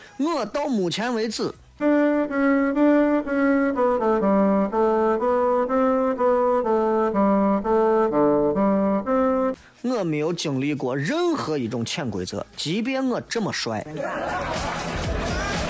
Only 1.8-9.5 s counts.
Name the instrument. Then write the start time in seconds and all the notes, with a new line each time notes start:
bassoon
1.80 D4
2.29 C#4
2.74 D4
3.25 C#4
3.75 B3
3.99 A3
4.20 G3
4.71 A3
5.18 B3
5.67 C4
6.16 B3
6.63 A3
7.12 G3
7.63 A3
8.10 D3
8.54 G3
9.05 C4